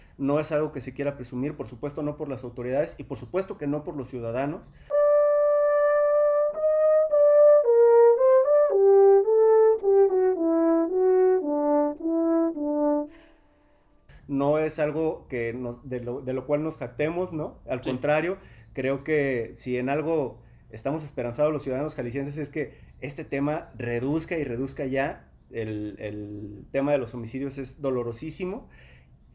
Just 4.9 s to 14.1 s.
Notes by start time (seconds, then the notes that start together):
4.90 D5
6.54 D#5
7.10 D5
7.64 A#4
8.17 C5
8.44 D5
8.70 G4
9.24 A4
9.82 G4
10.09 F#4
10.35 E4
10.88 F#4
11.41 D4
12.00 E4
12.54 D4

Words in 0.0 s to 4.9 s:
no es algo que se quiera presumir, por supuesto no por las autoridades y por supuesto que no por los ciudadanos,